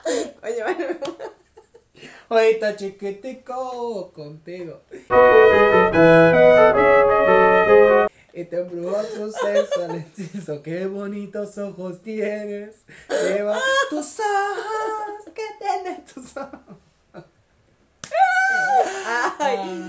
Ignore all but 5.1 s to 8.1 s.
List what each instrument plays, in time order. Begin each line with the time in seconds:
5.10 tuba B3, trombone F#4, horn B4, trumpet D#5
5.30 tuba A3
5.51 tuba G#3, trombone G#4
5.71 tuba F#3, trombone A4
5.92 tuba E3, trombone B4, horn E5, trumpet G#5
6.31 tuba B3, horn D#5, trumpet F#5
6.56 trombone A4
6.72 tuba C#4, trombone G#4, horn C#5, trumpet E5
7.09 trumpet D#5
7.25 tuba F#3, trombone A4
7.65 tuba G#3, trombone G#4, horn C5
7.88 trombone F#4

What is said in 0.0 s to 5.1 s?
Oye, bueno, Ahorita chiquitico contigo.